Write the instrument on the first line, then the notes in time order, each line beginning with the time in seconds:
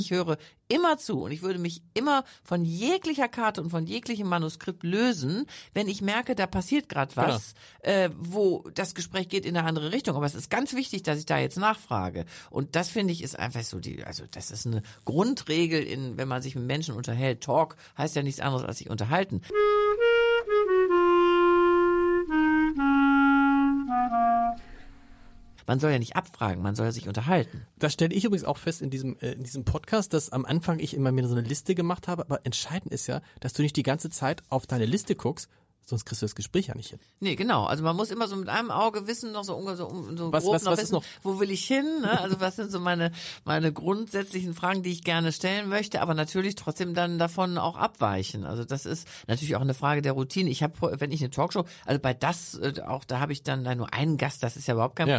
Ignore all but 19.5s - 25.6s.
clarinet
19.50 G#4
19.97 A#4
20.46 G#4
20.65 F#4
20.88 F4
22.26 D#4
22.74 C#4
23.85 B3
24.08 A#3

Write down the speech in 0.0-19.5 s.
ich höre, immer zu und ich würde mich immer von jeglicher Karte und von jeglichem Manuskript lösen, wenn ich merke, da passiert gerade was, genau. äh, wo das Gespräch geht in eine andere Richtung. Aber es ist ganz wichtig, dass ich da jetzt nachfrage. Und das finde ich ist einfach so die, also das ist eine Grundregel in, wenn man sich mit Menschen unterhält. Talk heißt ja nichts anderes als sich unterhalten.